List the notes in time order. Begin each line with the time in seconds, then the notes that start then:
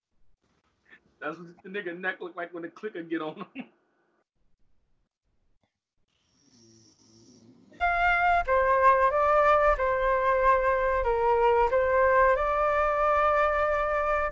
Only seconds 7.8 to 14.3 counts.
7.80 F5
8.46 C5
9.10 D5
9.77 C5
11.04 A#4
11.70 C5
12.36 D5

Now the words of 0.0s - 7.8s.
That's what the nigga neck look like when the clicker get on him.